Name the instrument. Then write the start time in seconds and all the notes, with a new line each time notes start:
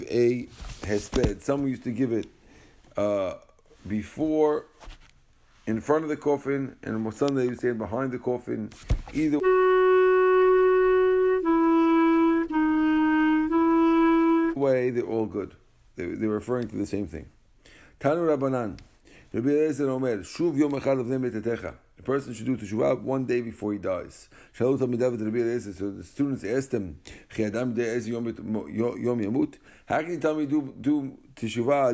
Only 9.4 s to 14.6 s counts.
clarinet
9.40 F#4
11.41 E4
12.49 D#4
13.48 E4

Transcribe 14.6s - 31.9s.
way, they're all good. They, they're referring to the same thing. Tanu Rabbanan. Rabbi Eliezer Omer, Shuv Yom Echad Nemet a person should do teshuvah one day before he dies. So the students asked him, How can you tell me do do teshuvah a